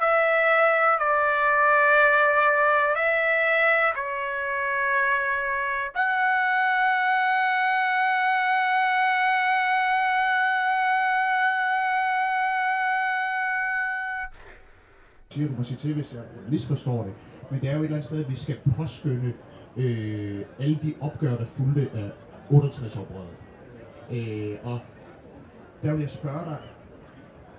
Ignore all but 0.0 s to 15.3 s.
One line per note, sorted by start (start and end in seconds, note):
0.00 0.98 E5
0.98 2.95 D5
2.95 3.93 E5
3.95 5.92 C#5
5.94 14.30 F#5